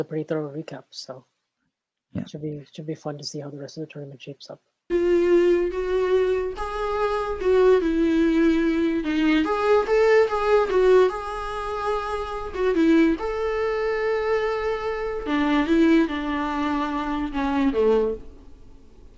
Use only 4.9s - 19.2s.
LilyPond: \new Staff \with { instrumentName = "viola" } { \time 4/4 \tempo 4 = 145 f'2 fis'2 | gis'2 fis'4 e'4~ | e'2 dis'4 gis'4 | a'4 gis'4 fis'4 gis'4~ |
gis'2~ gis'8 fis'8 e'4 | a'1~ | a'4 d'4 e'4 d'4~ | d'2 cis'4 a4 | }